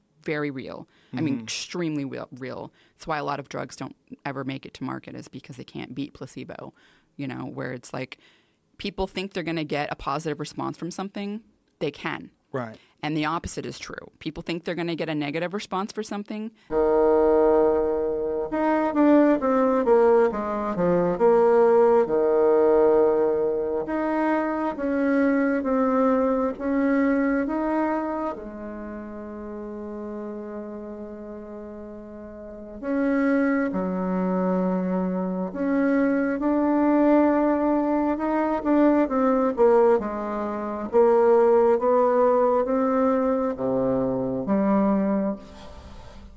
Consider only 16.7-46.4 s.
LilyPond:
\new Staff \with { instrumentName = "bassoon" } { \time 4/4 \tempo 4 = 67 dis2 dis'8 d'8 c'8 ais8 | gis8 f8 ais4 dis2 | dis'4 cis'4 c'4 cis'4 | dis'4 gis2.~ |
gis2 cis'4 fis4~ | fis4 cis'4 d'2 | dis'8 d'8 c'8 ais8 gis4 ais4 | b4 c'4 c4 g4 | }